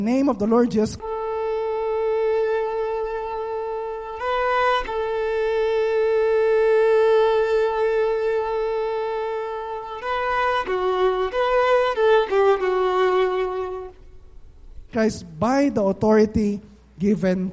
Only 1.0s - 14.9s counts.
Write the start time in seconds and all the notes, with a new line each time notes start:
1.00 A4
4.19 B4
4.86 A4
10.01 B4
10.67 F#4
11.31 B4
11.95 A4
12.30 G4
12.60 F#4